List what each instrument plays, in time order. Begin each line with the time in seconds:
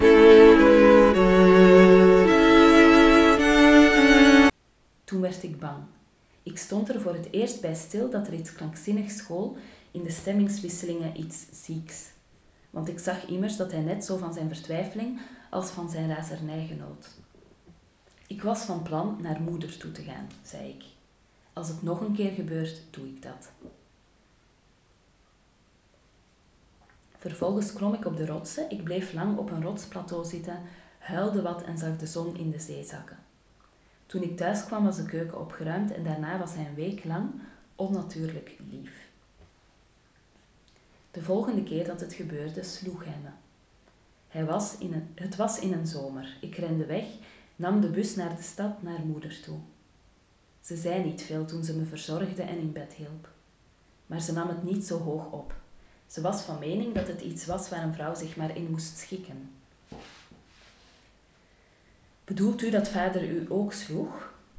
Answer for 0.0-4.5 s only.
0.00 cello A3, viola C#4, violin E4 A4
0.58 cello G#3, violin B4
1.12 cello F#3, viola F#4, violin A4 C#5
2.24 cello C#4, viola E4, violin E5
3.37 viola D4, cello D4, violin F#5
3.95 viola C#4